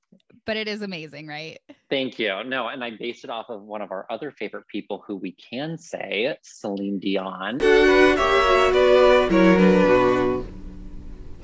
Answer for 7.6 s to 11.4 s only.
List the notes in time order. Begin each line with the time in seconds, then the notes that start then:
7.60 D4 F#4 A4 F#5
7.87 B4
8.16 A#3 G4 C#5 E5
8.45 F#4
8.71 B3 B4 D5
9.29 F#3 E4 A#4 C#5
9.57 D4 B4
9.83 B2 F#4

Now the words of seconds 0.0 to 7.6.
but it is amazing, right? Thank you. No, and I based it off of one of our other favorite people who we can say, Celine Dion.